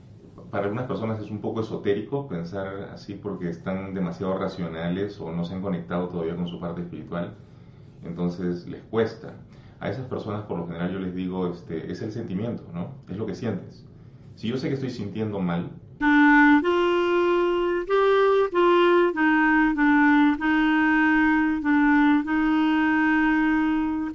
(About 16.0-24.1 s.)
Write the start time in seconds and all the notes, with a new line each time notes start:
16.01 D4
16.61 F4
17.87 G4
18.52 F4
19.13 D#4
19.74 D4
20.38 D#4
21.61 D4
22.23 D#4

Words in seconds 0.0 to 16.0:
para algunas personas es un poco esotérico pensar así porque están demasiado racionales o no se han conectado todavía con su parte espiritual, entonces les cuesta. A esas personas por lo general yo les digo, este, es el sentimiento, ¿no? Es lo que sientes. Si yo sé que estoy sintiendo mal,